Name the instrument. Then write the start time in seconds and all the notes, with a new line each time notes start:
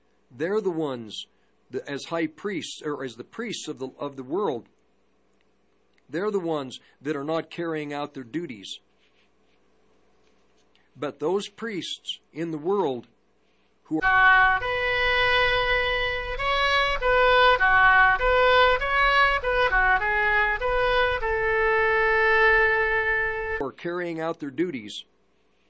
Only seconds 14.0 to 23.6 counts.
oboe
14.01 F#4
14.60 B4
16.38 C#5
17.01 B4
17.58 F#4
18.19 B4
18.80 C#5
19.42 B4
19.70 F#4
19.99 G#4
20.60 B4
21.21 A4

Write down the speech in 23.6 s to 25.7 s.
are carrying out their duties